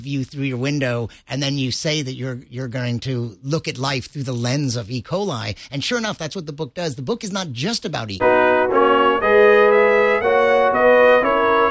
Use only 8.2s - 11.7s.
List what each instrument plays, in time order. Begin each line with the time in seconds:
8.20 tuba B3, trombone D#4, horn F#4, trumpet B4
8.70 tuba A#3, trombone C#4, trumpet C#5
9.21 tuba G#3, trombone G#4, horn B4, trumpet D#5
9.71 trumpet E5
10.20 tuba A#3, trombone F#4, horn C#5, trumpet F#5
10.72 tuba B3, horn B4, trumpet D#5
11.21 tuba C#4, trombone E4, horn A#4, trumpet C#5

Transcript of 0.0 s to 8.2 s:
view through your window, and then you say that you're you're going to look at life through the lens of E. coli, and sure enough, that's what the book does. The book is not just about E.